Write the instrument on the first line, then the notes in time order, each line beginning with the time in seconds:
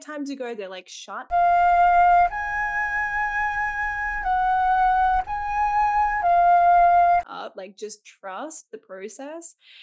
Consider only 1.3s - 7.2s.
flute
1.30 F5
2.30 G#5
4.23 F#5
5.26 G#5
6.22 F5